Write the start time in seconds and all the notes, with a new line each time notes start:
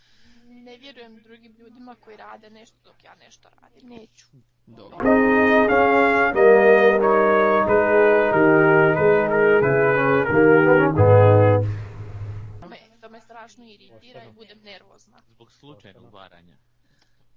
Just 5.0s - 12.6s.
5.00 C4 D#4 G#4 D#5
5.68 C#4 F5
6.32 G3 A#3 A#4 D#5
6.99 D#4 C#5
7.66 G#3 G#4 B4
8.31 D#3 G4 A#4
8.95 G#3 G#4 B4
9.29 A#4
9.61 C#3 E4 B4
9.95 C#4
10.24 D#3 G4 A#4
10.31 A#3
10.62 B3
10.77 C#4
10.93 G#2 B3 D#4 G#4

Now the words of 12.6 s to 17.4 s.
To me, to me strašno iritira i budem nervozna. Zbog slučajnog varanja.